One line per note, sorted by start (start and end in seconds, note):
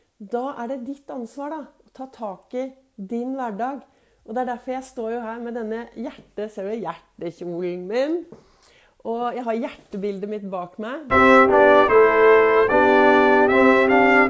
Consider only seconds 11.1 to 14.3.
11.10 11.48 C4
11.10 11.49 C4
11.10 11.91 G4
11.10 11.50 E5
11.48 11.89 B3
11.48 11.88 D4
11.48 11.88 D5
11.88 12.69 A3
11.88 12.68 E4
11.88 12.70 A4
11.88 12.68 C5
12.68 13.49 B3
12.68 13.50 D4
12.68 14.29 G4
12.68 13.48 D5
13.48 14.29 C4
13.48 13.88 C4
13.48 13.88 E5
13.88 14.28 D4
13.88 14.28 F5